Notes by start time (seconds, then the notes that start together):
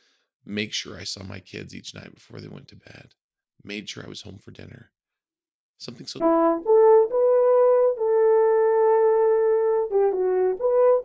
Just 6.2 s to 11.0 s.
6.20 E4
6.65 A4
7.10 B4
7.97 A4
9.90 G4
10.12 F#4
10.59 B4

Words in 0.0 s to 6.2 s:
make sure I saw my kids each night before they went to bed, made sure I was home for dinner. Something so